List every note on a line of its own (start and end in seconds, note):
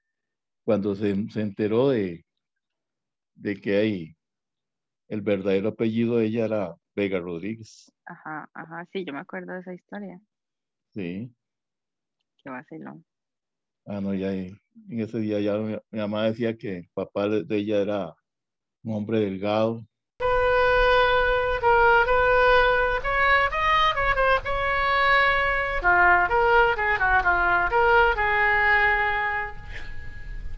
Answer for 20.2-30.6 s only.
20.20 21.61 B4
21.62 22.06 A#4
22.06 23.00 B4
23.03 23.50 C#5
23.51 23.95 D#5
23.95 24.15 C#5
24.15 24.38 C5
24.44 25.82 C#5
25.82 26.29 F4
26.29 26.76 A#4
26.76 26.99 G#4
26.99 27.22 F#4
27.23 27.70 F4
27.70 28.15 A#4
28.15 29.56 G#4